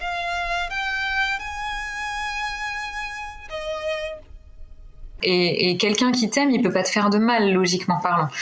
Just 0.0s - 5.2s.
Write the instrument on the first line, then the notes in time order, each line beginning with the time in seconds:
violin
0.00 F5
0.69 G5
1.39 G#5
3.49 D#5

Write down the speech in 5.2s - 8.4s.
Et, quelqu'un qui t'aime, il peut pas te faire de mal, logiquement parlant.